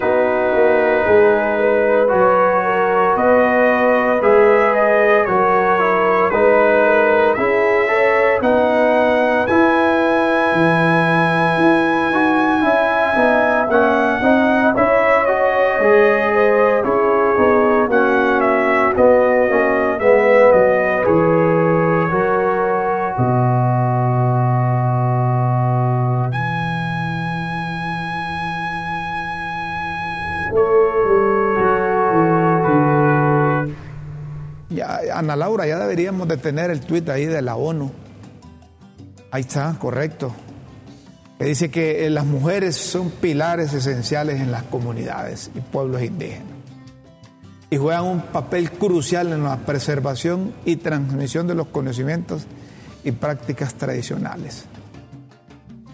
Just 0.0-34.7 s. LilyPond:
<<
  \new Staff \with { instrumentName = "trumpet" } { \time 4/4 \tempo 4 = 57 b'2 cis''4 dis''4 | e''8 dis''8 cis''4 b'4 e''4 | fis''4 gis''2.~ | gis''4 fis''4 e''8 dis''4. |
cis''4 fis''8 e''8 dis''4 e''8 dis''8 | cis''2 dis''2~ | dis''4 gis''2.~ | gis''4 cis''2 b'4 | }
  \new Staff \with { instrumentName = "horn" } { \time 4/4 fis'4 gis'8 b'4 ais'8 b'4~ | b'4 ais'4 b'8 ais'8 gis'8 cis''8 | b'1 | e''4. dis''8 cis''4. c''8 |
gis'4 fis'2 b'4~ | b'4 ais'4 b'2~ | b'1~ | b'4 a'2. | }
  \new Staff \with { instrumentName = "trombone" } { \time 4/4 dis'2 fis'2 | gis'4 fis'8 e'8 dis'4 e'8 a'8 | dis'4 e'2~ e'8 fis'8 | e'8 dis'8 cis'8 dis'8 e'8 fis'8 gis'4 |
e'8 dis'8 cis'4 b8 cis'8 b4 | gis'4 fis'2.~ | fis'4 e'2.~ | e'2 fis'2 | }
  \new Staff \with { instrumentName = "tuba" } { \time 4/4 b8 ais8 gis4 fis4 b4 | gis4 fis4 gis4 cis'4 | b4 e'4 e4 e'8 dis'8 | cis'8 b8 ais8 c'8 cis'4 gis4 |
cis'8 b8 ais4 b8 ais8 gis8 fis8 | e4 fis4 b,2~ | b,4 e2.~ | e4 a8 g8 fis8 e8 d4 | }
>>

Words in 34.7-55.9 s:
Ya, Ana Laura, ya deberíamos de tener el tuit ahí de la ONU. Ahí está, correcto. Que dice que las mujeres son pilares esenciales en las comunidades y pueblos indígenas. Y juegan un papel crucial en la preservación y transmisión de los conocimientos y prácticas tradicionales.